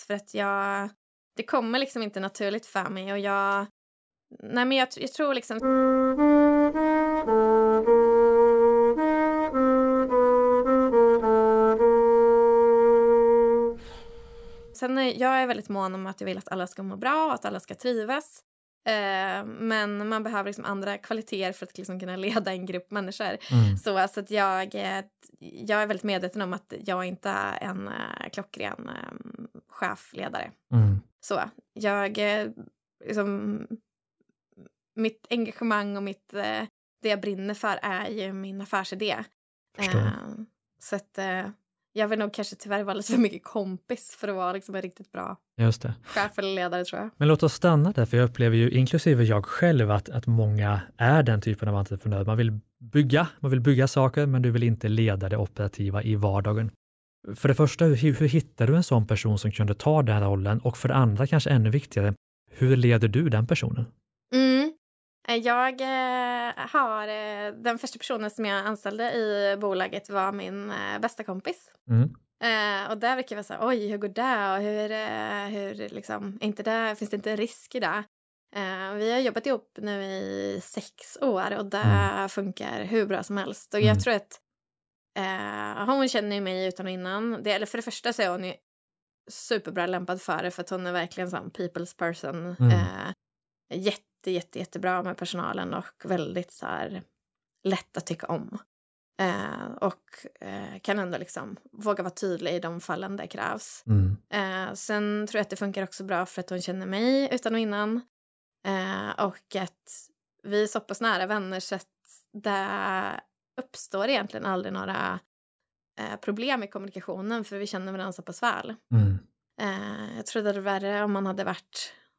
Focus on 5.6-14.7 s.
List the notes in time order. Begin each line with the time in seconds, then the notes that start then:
5.60 C4
6.16 D4
6.73 D#4
7.25 A3
7.85 A#3
8.95 D#4
9.52 C4
10.08 B3
10.63 C4
10.91 A#3
11.20 A3
11.77 A#3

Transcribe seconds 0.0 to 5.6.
För att jag... Det kommer liksom inte naturligt för mig och jag... Nej men jag, jag tror liksom...